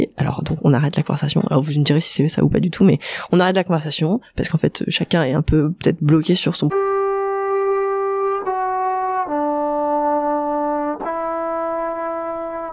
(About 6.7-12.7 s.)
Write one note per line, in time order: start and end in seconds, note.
6.70 8.41 G4
8.45 9.27 F#4
9.27 10.98 D4
11.04 12.73 E4